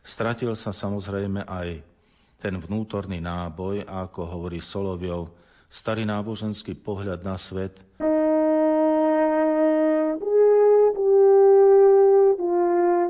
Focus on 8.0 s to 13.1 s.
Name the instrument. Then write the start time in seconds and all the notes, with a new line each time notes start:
horn
8.00 D#4
10.21 G#4
10.94 G4
12.38 F4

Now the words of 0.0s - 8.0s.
Stratil sa samozrejme aj ten vnútorný náboj ako hovorí Soloviov, starý náboženský pohľad na svet